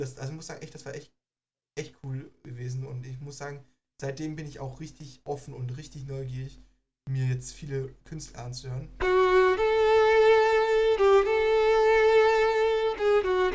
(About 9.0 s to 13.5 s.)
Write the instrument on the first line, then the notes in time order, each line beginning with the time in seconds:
violin
9.01 F#4
9.57 A4
10.97 G4
11.25 A4
12.98 G#4
13.23 F#4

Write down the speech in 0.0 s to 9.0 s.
Das, also ich muss sagen, echt, das war echt, echt cool gewesen. Und ich muss sagen, seitdem bin ich auch richtig offen und richtig neugierig, mir jetzt viele Künstler anzuhören.